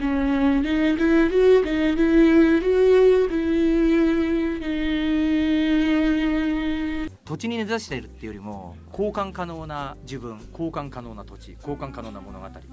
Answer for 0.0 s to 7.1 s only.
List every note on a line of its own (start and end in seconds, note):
0.00 0.64 C#4
0.64 0.97 D#4
0.98 1.30 E4
1.30 1.63 F#4
1.64 1.96 D#4
1.96 2.61 E4
2.61 3.27 F#4
3.29 4.60 E4
4.60 7.08 D#4